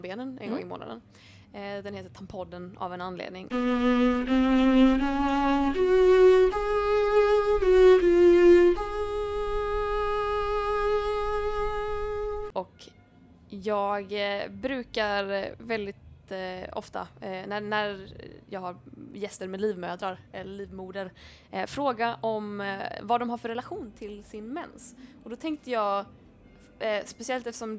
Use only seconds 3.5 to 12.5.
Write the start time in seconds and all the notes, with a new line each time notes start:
3.51 B3
4.27 C4
4.99 C#4
5.75 F#4
6.51 G#4
7.61 F#4
8.00 F4
8.76 G#4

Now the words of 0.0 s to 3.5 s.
benen en gång i Mm. månaden. Eh, den heter Tampodden av en anledning